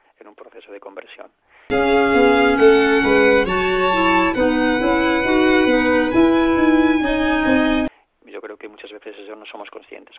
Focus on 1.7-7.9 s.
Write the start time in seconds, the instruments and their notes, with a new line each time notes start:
1.70 tuba C#4, clarinet C#4, violin G#4 F5
2.14 tuba B3
2.57 tuba A3, violin A4 F#5
3.03 tuba G#3, violin B4
3.44 tuba F#3, clarinet F#4, violin C#5 A5
3.92 clarinet E4
4.33 tuba B3, clarinet D#4, violin B4 F#5
4.78 tuba C#4, clarinet E4
5.23 tuba D#4, clarinet F#4
5.66 tuba B3, clarinet D#4
6.11 clarinet E4, tuba E4, violin G#5
6.56 tuba D#4
7.00 tuba C#4, clarinet D#4, violin D#5
7.45 tuba C4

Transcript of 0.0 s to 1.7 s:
en un proceso de conversión.